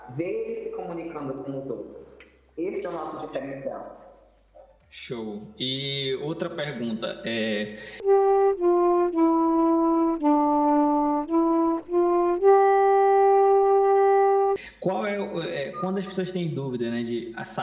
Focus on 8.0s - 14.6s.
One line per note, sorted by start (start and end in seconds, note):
8.00 8.55 G4
8.55 9.10 F4
9.10 10.17 E4
10.17 11.25 D4
11.25 11.80 E4
11.86 12.38 F4
12.38 14.56 G4